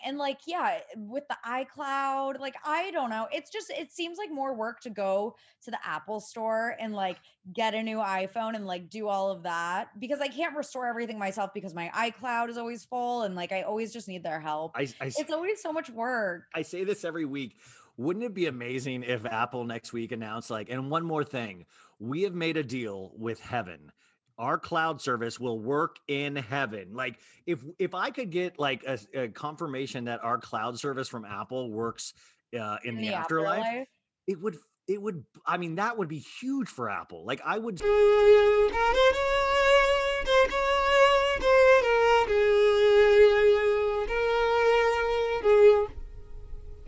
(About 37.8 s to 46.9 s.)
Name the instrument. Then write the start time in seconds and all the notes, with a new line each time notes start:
violin
37.80 G#4
38.72 A#4
38.94 C5
39.13 C#5
40.25 C5
40.50 C#5
41.41 C5
41.82 A#4
42.27 G#4
44.07 A#4
45.41 G#4